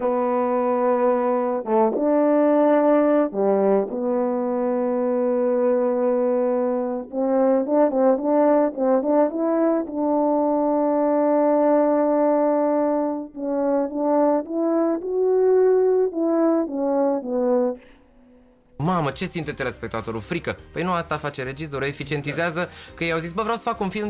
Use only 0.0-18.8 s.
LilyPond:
\new Staff \with { instrumentName = "horn" } { \time 4/4 \tempo 4 = 108 b2. a8 d'8~ | d'2 g4 b4~ | b1~ | b8. c'4 d'8 c'8 d'4 c'16~ |
c'16 d'8 e'4 d'2~ d'16~ | d'1 | cis'4 d'4 e'4 fis'4~ | fis'4 e'4 cis'4 b4 | }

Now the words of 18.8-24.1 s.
Mamă, ce simte telespectatorul? Frică. Păi nu asta face regizorul, eficientizează că i-au zis, bă, vreau să fac un film